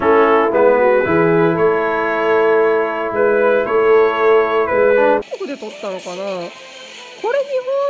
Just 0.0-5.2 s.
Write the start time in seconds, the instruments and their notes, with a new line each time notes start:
0.00 tuba A3, trombone C#4, horn E4, trumpet A4
0.52 tuba G#3, trombone B3, trumpet B4
0.78 horn F#4
1.04 tuba E3, trombone E4, horn G#4
1.53 tuba A3, horn A4, trumpet C#5
3.12 tuba G#3, horn B4, trumpet B4
3.65 tuba A3, horn A4, trumpet C#5
4.66 tuba G#3, trumpet B4, horn B4
4.96 trombone D4